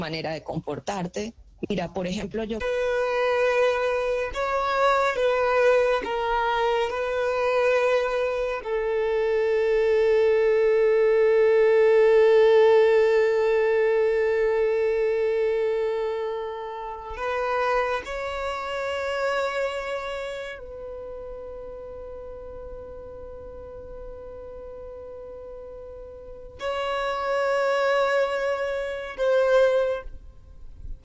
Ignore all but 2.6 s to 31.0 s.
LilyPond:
\new Staff \with { instrumentName = "violin" } { \time 4/4 \tempo 4 = 70 b'2 cis''4 b'4 | ais'4 b'2 a'4~ | a'1~ | a'1~ |
a'4 b'4 cis''2~ | cis''4 b'2.~ | b'1 | cis''2. c''4 | }